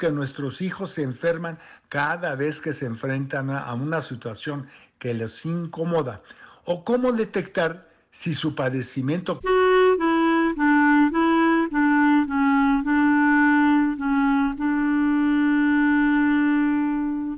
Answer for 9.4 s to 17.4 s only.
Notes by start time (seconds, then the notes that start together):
9.43 F#4
9.97 E4
10.56 D4
11.10 E4
11.70 D4
12.26 C#4
12.83 D4
13.97 C#4
14.57 D4